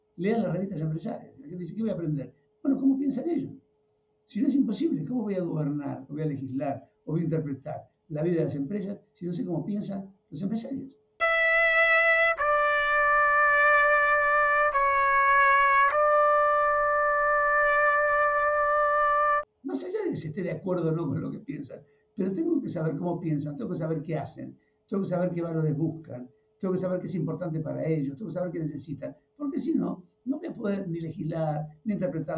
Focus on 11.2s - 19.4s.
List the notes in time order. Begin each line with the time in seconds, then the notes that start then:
11.20 E5
12.38 D5
14.72 C#5
15.91 D5